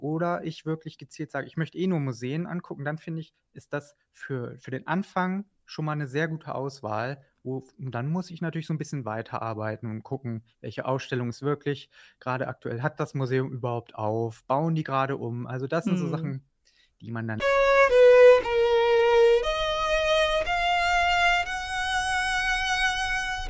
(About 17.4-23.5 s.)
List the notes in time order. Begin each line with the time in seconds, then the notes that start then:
17.40 C#5
17.89 B4
18.43 A#4
19.42 D#5
20.46 F5
21.45 F#5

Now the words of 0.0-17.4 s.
oder ich wirklich gezielt sage, ich möchte eh nur Museen angucken, dann finde ich, ist das für, für den Anfang schon mal eine sehr gute Auswahl. Wo, und dann muss ich natürlich so ein bisschen weiterarbeiten und gucken, welche Ausstellung ist wirklich gerade aktuell. Hat das Museum überhaupt auf? Bauen die gerade um? Also das sind hm. so Sachen, die man dann